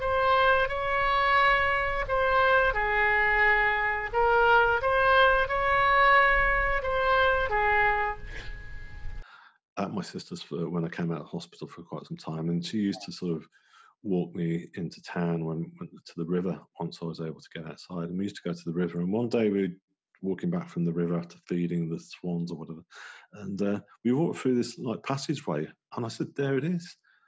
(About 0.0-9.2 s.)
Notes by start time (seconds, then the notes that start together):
0.00 C5
0.68 C#5
2.08 C5
2.73 G#4
4.12 A#4
4.81 C5
5.48 C#5
6.82 C5
7.49 G#4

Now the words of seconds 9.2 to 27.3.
at my sister's for when I came out of hospital for quite some time. And she used to sort of walk me into town when, went to the river once I was able to get outside. And we used to go to the river. And one day we were walking back from the river after feeding the swans or whatever. And uh, we walked through this like passageway. And I said, there it is.